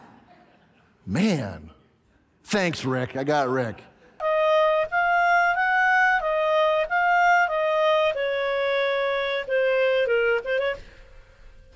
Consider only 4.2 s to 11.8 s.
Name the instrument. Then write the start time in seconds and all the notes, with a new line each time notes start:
clarinet
4.20 D#5
4.91 F5
5.55 F#5
6.20 D#5
6.89 F5
7.48 D#5
8.14 C#5
9.47 C5
10.07 A#4
10.44 C5
10.58 C#5